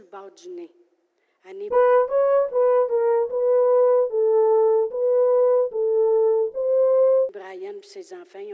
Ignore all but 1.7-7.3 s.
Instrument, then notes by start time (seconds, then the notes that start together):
horn
1.70 B4
2.08 C#5
2.51 B4
2.89 A#4
3.30 B4
4.10 A4
4.91 B4
5.71 A4
6.53 C5